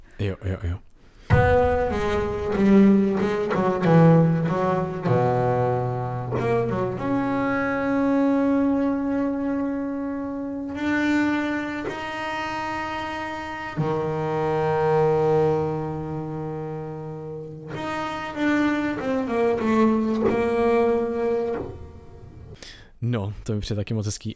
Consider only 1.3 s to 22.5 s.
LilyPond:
\new Staff \with { instrumentName = "double bass" } { \time 4/4 \tempo 4 = 95 b4 gis4 g4 gis8 fis8 | e4 fis4 b,2 | ais8 fis8 cis'2.~ | cis'2. d'4~ |
d'8. dis'2. dis16~ | dis1~ | dis2 dis'4 d'4 | c'8 ais8 a4 ais2 | }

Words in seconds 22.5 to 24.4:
No, to mi přijde taky moc hezký.